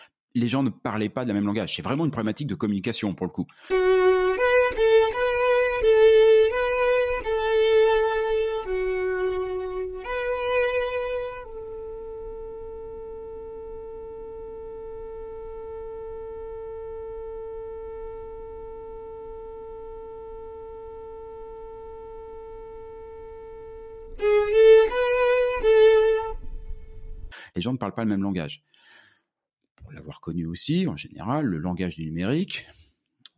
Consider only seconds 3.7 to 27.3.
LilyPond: \new Staff \with { instrumentName = "violin" } { \time 4/4 \tempo 4 = 85 fis'4 b'8 a'8 b'4 a'4 | b'4 a'2 fis'4~ | fis'4 b'2 a'4~ | a'1~ |
a'1~ | a'1~ | a'1~ | a'4 gis'8 a'8 b'4 a'4 | }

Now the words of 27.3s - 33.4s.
Les gens ne parlent pas le même langage. Pour l'avoir connu aussi, en général, le langage du numérique,